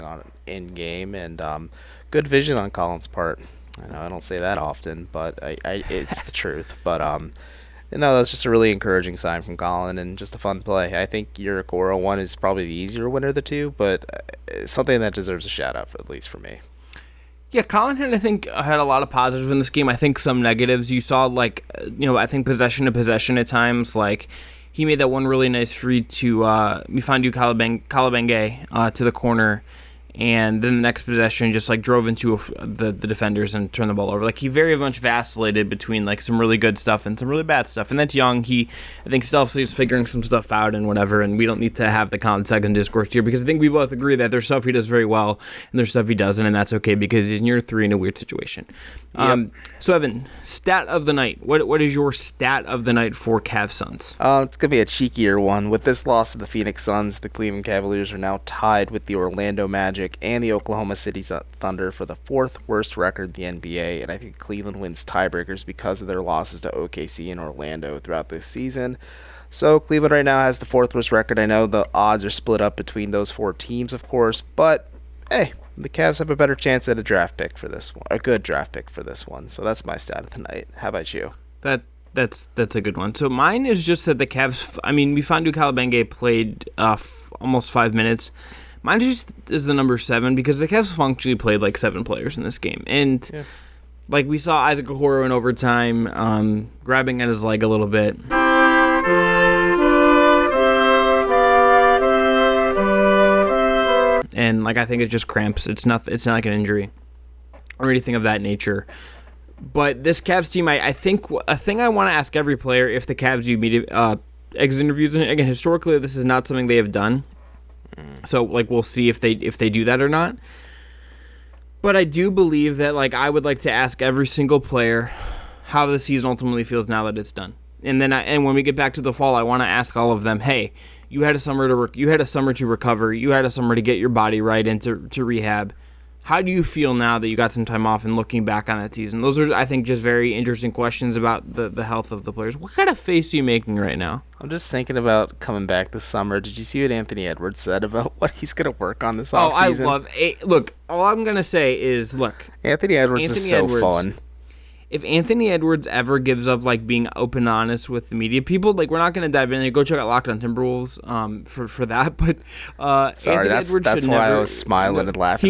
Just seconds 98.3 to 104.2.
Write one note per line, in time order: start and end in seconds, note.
98.30 99.03 C4
98.30 99.04 E4
98.30 99.03 G4
98.30 99.79 C5
99.03 99.76 F3
99.03 100.53 F4
99.03 99.77 A4
99.76 100.50 D4
99.76 100.50 B4
99.76 100.53 D5
100.50 101.24 C4
100.50 104.22 G4
100.50 101.24 C5
100.50 101.27 E5
101.26 101.99 B3
101.26 102.01 D5
101.26 101.98 F5
101.98 102.73 C4
101.98 102.75 C5
101.98 102.72 E5
102.74 103.48 G3
102.74 103.45 B4
102.74 103.48 D5
103.45 103.85 C4
103.45 104.19 C5
103.45 104.22 E5
103.86 104.22 B3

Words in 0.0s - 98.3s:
on in game, and um, good vision on Collin's part. I know I don't say that often, but I, I it's the truth. But um, know, that's just a really encouraging sign from Collin and just a fun play. I think your Okoro one is probably the easier winner of the two, but uh, something that deserves a shout out, at least for me. Yeah, Collin had I think had a lot of positives in this game. I think some negatives. You saw like you know I think possession to possession at times. Like he made that one really nice free to uh, Mfiondu Kabengele uh, to the corner and then the next possession just like drove into a, the the defenders and turned the ball over. Like he very much vacillated between like some really good stuff and some really bad stuff. And that's young. He I think stealthily is figuring some stuff out and whatever. And we don't need to have the Collin Sexton discourse here because I think we both agree that there's stuff he does very well and there's stuff he doesn't, and that's okay because he's in year three in a weird situation. Yep. Um, so Evan, stat of the night. What what is your stat of the night for Cav Suns? Uh, it's gonna be a cheekier one. With this loss to the Phoenix Suns, the Cleveland Cavaliers are now tied with the Orlando Magic Magic and the Oklahoma City Thunder for the fourth worst record in the NBA, and I think Cleveland wins tiebreakers because of their losses to OKC and Orlando throughout this season. So Cleveland right now has the fourth worst record. I know the odds are split up between those four teams, of course, but hey, the Cavs have a better chance at a draft pick for this one, a good draft pick for this one. So that's my stat of the night. How about you? That That's that's a good one. So mine is just that the Cavs. I mean, Mfiondu Kabengele played uh, f- almost five minutes. Mine just is the number seven because the Cavs functionally played like seven players in this game, and like we saw Isaac Okoro in overtime, um, grabbing at his leg a little bit,